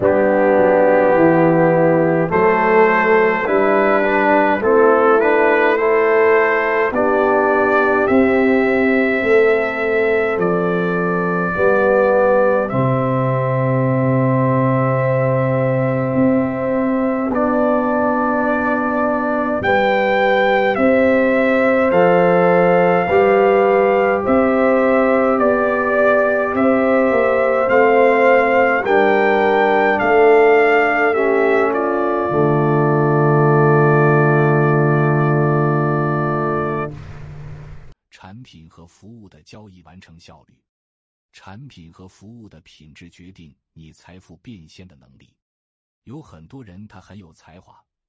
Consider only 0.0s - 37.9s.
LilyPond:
<<
  \new Staff \with { instrumentName = "trumpet" } { \time 4/4 \tempo 4 = 52 g'2 c''4 b'4 | a'8 b'8 c''4 d''4 e''4~ | e''4 d''2 e''4~ | e''2. d''4~ |
d''4 g''4 e''4 f''4~ | f''4 e''4 d''4 e''4 | f''4 g''4 f''4 e''8 d''8~ | d''1 | }
  \new Staff \with { instrumentName = "horn" } { \time 4/4 d'4 e'4 a'4 d'4 | e'4 a'4 g'2 | a'2 g'2~ | g'1~ |
g'4 b'4 c''2 | b'4 c''4 d''4 c''4~ | c''4 ais'4 a'4 g'8 f'8~ | f'1 | }
  \new Staff \with { instrumentName = "trombone" } { \time 4/4 b2 a4 e'8 d'8 | c'8 d'8 e'4 d'4 c'4~ | c'2 b4 c'4~ | c'2. d'4~ |
d'4 g'2 a'4 | g'1 | c'4 d'2 cis'4 | a1 | }
  \new Staff \with { instrumentName = "tuba" } { \time 4/4 g8 fis8 e4 fis4 g4 | a2 b4 c'4 | a4 f4 g4 c4~ | c2 c'4 b4~ |
b4 g4 c'4 f4 | g4 c'4 b4 c'8 ais8 | a4 g4 a2 | d1 | }
>>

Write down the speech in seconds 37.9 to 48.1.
产品和服务的交易完成效率，产品和服务的品质决定你财富变现的能力。有很多人他很有才华，